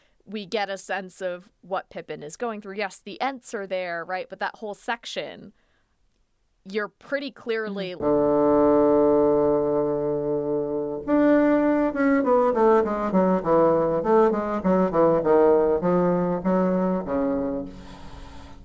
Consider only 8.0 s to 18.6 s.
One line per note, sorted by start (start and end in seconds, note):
8.00 11.00 D3
11.06 11.93 D4
11.93 12.23 C#4
12.23 12.53 B3
12.53 12.83 A3
12.84 13.12 G#3
13.12 13.42 F#3
13.42 14.02 E3
14.03 14.31 A3
14.31 14.61 G#3
14.63 14.91 F#3
14.91 15.21 E3
15.23 15.81 D#3
15.81 16.41 F3
16.44 17.04 F#3
17.05 17.65 C#3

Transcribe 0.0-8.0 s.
we get a sense of what Pippin is going through. Yes, the Ents are there, right? But that whole section, you're pretty clearly mm-hmm.